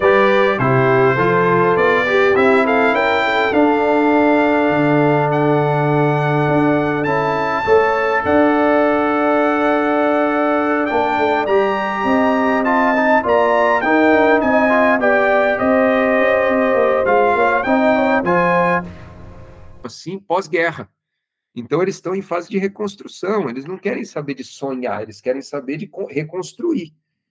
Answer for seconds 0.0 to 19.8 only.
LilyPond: <<
  \new Staff \with { instrumentName = "trumpet" } { \time 4/4 \tempo 4 = 102 d''4 c''2 d''4 | e''8 f''8 g''4 f''2~ | f''4 fis''2. | a''2 fis''2~ |
fis''2~ fis''8 g''4 ais''8~ | ais''4. a''4 ais''4 g''8~ | g''8 gis''4 g''4 dis''4.~ | dis''4 f''4 g''4 gis''4 | }
  \new Staff \with { instrumentName = "horn" } { \time 4/4 b'4 g'4 a'4. g'8~ | g'8 a'8 ais'8 a'2~ a'8~ | a'1~ | a'4 cis''4 d''2~ |
d''1~ | d''8 dis''2 d''4 ais'8~ | ais'8 dis''4 d''4 c''4.~ | c''4. cis''8 dis''8 cis''8 c''4 | }
  \new Staff \with { instrumentName = "trombone" } { \time 4/4 g'4 e'4 f'4. g'8 | e'2 d'2~ | d'1 | e'4 a'2.~ |
a'2~ a'8 d'4 g'8~ | g'4. f'8 dis'8 f'4 dis'8~ | dis'4 f'8 g'2~ g'8~ | g'4 f'4 dis'4 f'4 | }
  \new Staff \with { instrumentName = "tuba" } { \time 4/4 g4 c4 f4 b4 | c'4 cis'4 d'2 | d2. d'4 | cis'4 a4 d'2~ |
d'2~ d'8 ais8 a8 g8~ | g8 c'2 ais4 dis'8 | d'8 c'4 b4 c'4 cis'8 | c'8 ais8 gis8 ais8 c'4 f4 | }
>>